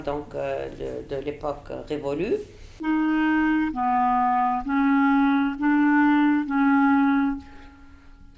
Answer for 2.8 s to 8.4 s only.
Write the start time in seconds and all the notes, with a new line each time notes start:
2.80 D#4
3.72 B3
4.64 C#4
5.59 D4
6.46 C#4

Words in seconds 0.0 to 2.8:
donc de, de l'époque révolue.